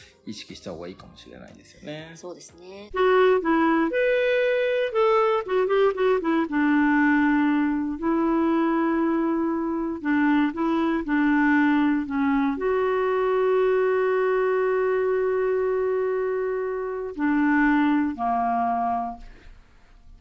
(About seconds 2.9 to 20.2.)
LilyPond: \new Staff \with { instrumentName = "clarinet" } { \time 4/4 \tempo 4 = 118 fis'4 e'4 b'2 | a'4 fis'8 g'8 fis'8 e'8 d'4~ | d'2 e'2~ | e'2 d'4 e'4 |
d'2 cis'4 fis'4~ | fis'1~ | fis'1 | d'2 ais2 | }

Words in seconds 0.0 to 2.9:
意識した方がいいかもしれないですよね。そうですね。